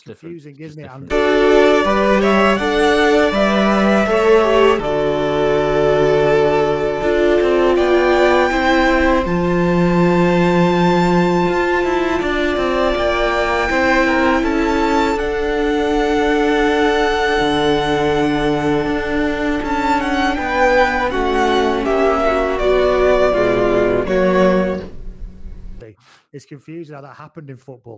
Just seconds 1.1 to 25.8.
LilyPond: <<
  \new Staff \with { instrumentName = "violin" } { \time 4/4 \tempo 4 = 81 d''4. e''8 fis''4 e''4~ | e''4 d''2.~ | d''4 g''2 a''4~ | a''1 |
g''2 a''4 fis''4~ | fis''1~ | fis''4 a''8 fis''8 g''4 fis''4 | e''4 d''2 cis''4 | }
  \new Staff \with { instrumentName = "violin" } { \time 4/4 a'4 b'8 cis''8 d''2 | cis''4 a'2.~ | a'4 d''4 c''2~ | c''2. d''4~ |
d''4 c''8 ais'8 a'2~ | a'1~ | a'2 b'4 fis'4 | g'8 fis'4. f'4 fis'4 | }
  \new Staff \with { instrumentName = "viola" } { \time 4/4 fis'4 g'4 a'4 b'4 | a'8 g'8 fis'2. | f'2 e'4 f'4~ | f'1~ |
f'4 e'2 d'4~ | d'1~ | d'2. cis'4~ | cis'4 fis4 gis4 ais4 | }
  \new Staff \with { instrumentName = "cello" } { \time 4/4 d'4 g4 d'4 g4 | a4 d2. | d'8 c'8 b4 c'4 f4~ | f2 f'8 e'8 d'8 c'8 |
ais4 c'4 cis'4 d'4~ | d'2 d2 | d'4 cis'4 b4 a4 | ais4 b4 b,4 fis4 | }
>>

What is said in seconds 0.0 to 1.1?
confusing, It's isn't it, different.